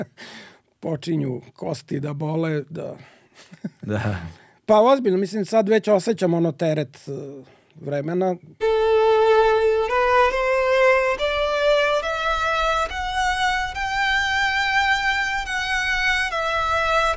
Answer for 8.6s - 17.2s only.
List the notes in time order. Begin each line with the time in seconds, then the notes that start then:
8.60 A4
9.88 B4
10.31 C5
11.19 D5
12.02 E5
12.90 F#5
13.74 G5
15.45 F#5
16.30 E5